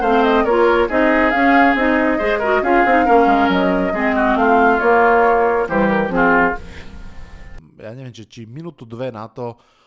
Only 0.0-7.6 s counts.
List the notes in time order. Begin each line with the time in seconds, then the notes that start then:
0.00 A3 C4 C5 F5
0.23 D#5
0.44 A#3 F4 A#4 C#5
0.87 C4 D#4 G#4 D#5
1.31 C#4 F5
1.74 C4 D#4 D#5
2.18 G#3 G#4 C5
2.39 F#4 A#4
2.62 C#4 F4 G#4 F5
2.85 C4 D#4
3.05 A#3 C#4 A#4
3.26 G#3
3.48 F#3 D#5
3.92 G#3 C4 G#4
4.15 F#4
4.35 A3 F4 F5
4.79 A#3 C#5
5.68 E3 G3 G4 C5
5.88 A#4
6.09 F3 C4 G#4
6.15 F4